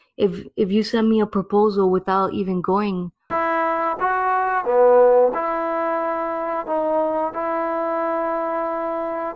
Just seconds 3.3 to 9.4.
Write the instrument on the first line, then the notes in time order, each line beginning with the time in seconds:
trombone
3.30 E4
4.00 F#4
4.64 B3
5.34 E4
6.66 D#4
7.33 E4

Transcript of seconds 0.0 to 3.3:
if if you send me a proposal without even going